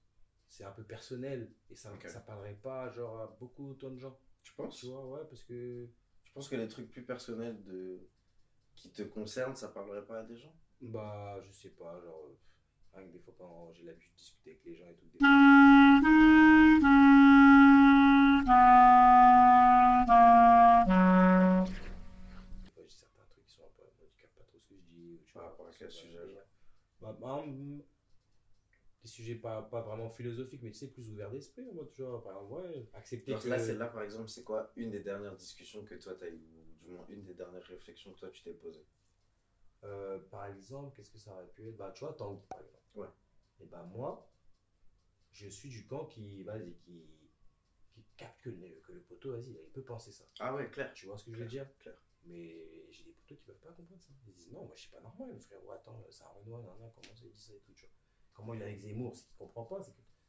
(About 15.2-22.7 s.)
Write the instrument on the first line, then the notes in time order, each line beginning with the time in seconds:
clarinet
15.20 C#4
16.01 D#4
16.81 C#4
18.46 B3
20.07 A#3
20.85 F#3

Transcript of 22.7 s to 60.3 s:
fois je dis certains trucs qui sont un peu, moi je pas trop ce que je dis. Ou, tu Par vois, rapport à quel sujet, genre Bah, par exemple, des sujets pas, pas vraiment philosophiques, mais tu sais, plus ouverts d'esprit, en mode, tu vois, par exemple, ouais, accepter Genre que... là, celle-là par exemple, c'est quoi une des dernières discussions que toi t'as eu, ou du moins une des dernières réflexions que toi tu t'es posée Euh, par exemple, qu'est-ce que ça aurait pu être? Bah, tu vois, Tanguy, par exemple. Ouais. Et bah, moi, je suis du camp qui, vas-y, qui, qui capte que le, que le poteau, vas-y, il peut penser ça. Ah ouais, clair. Tu vois ce que je veux dire? Clair. Mais j'ai des potos qui peuvent pas comprendre ça. Ils disent non, moi je suis pas normal, le frérot, attends, c'est un Renoir, nan, comment ça il dit ça et tout, tu vois. Comment il est avec Zemmour, c'est qu'il comprend pas, c'est que